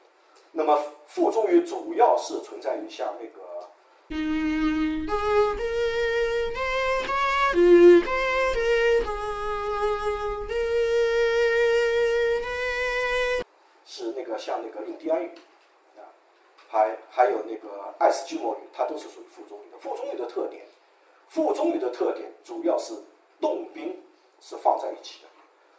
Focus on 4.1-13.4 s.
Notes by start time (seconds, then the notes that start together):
4.10 D#4
5.08 G#4
5.58 A#4
6.55 C5
7.07 C#5
7.53 F4
8.06 C5
8.54 A#4
9.04 G#4
10.49 A#4
12.43 B4